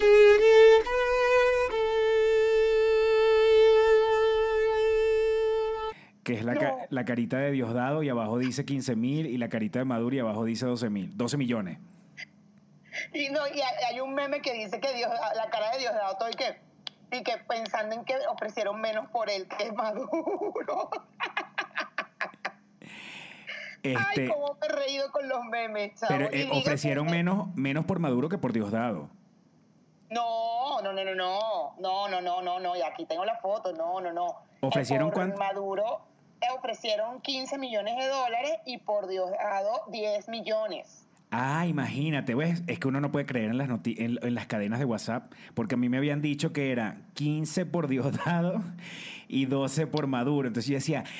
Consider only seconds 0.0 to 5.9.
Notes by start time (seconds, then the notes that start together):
0.00 G#4
0.39 A4
0.85 B4
1.71 A4